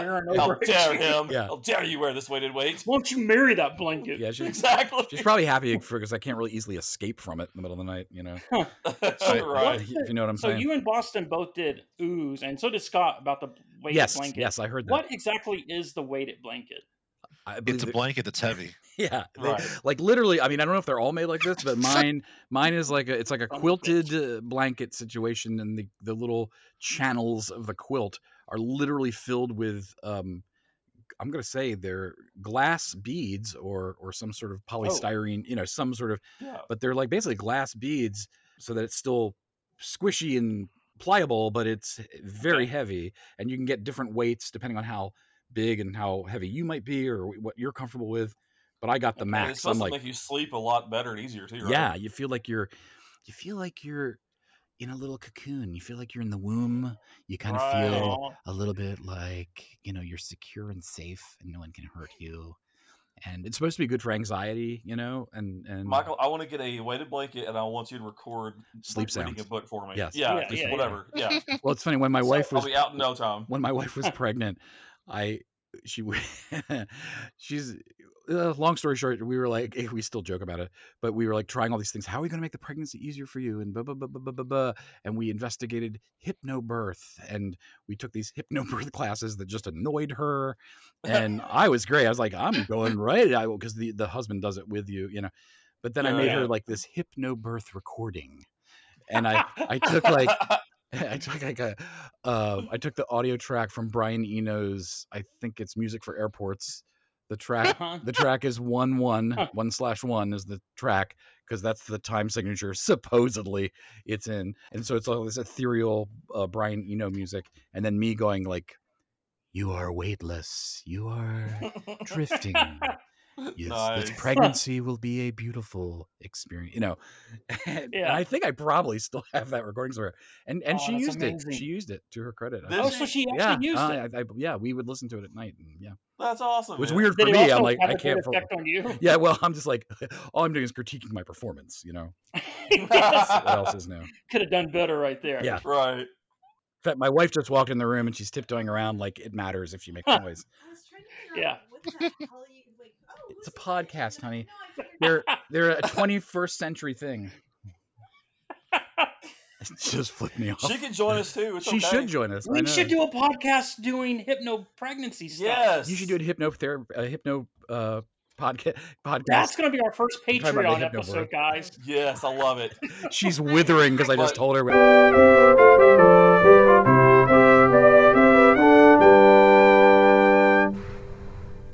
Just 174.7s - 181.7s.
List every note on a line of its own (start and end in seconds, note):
174.70 175.14 B3
174.70 175.56 G4
174.70 175.13 D5
174.70 175.12 G5
175.12 175.35 C4
175.12 176.41 C5
175.12 175.54 E5
175.35 175.56 B3
175.57 175.77 A3
175.57 175.78 F4
175.57 175.79 F5
175.77 175.97 G3
175.77 175.98 G4
175.77 175.97 E5
175.97 176.40 F3
175.97 176.40 A4
175.97 176.83 D5
176.41 176.85 G3
176.41 176.65 G4
176.41 176.83 B4
176.67 176.85 F4
176.84 177.28 C3
176.84 177.28 E4
176.84 177.27 G4
176.84 177.26 C5
177.26 177.69 C4
177.26 178.59 G4
177.26 177.70 C5
177.26 177.69 E5
177.69 178.12 B3
177.69 178.14 D5
178.14 178.55 C4
178.14 178.33 C5
178.14 178.55 E5
178.33 178.55 B4
178.55 178.98 D4
178.55 180.73 D4
178.55 178.99 A4
178.55 178.98 F#5
178.99 180.70 G3
178.99 180.71 B4
178.99 180.71 G5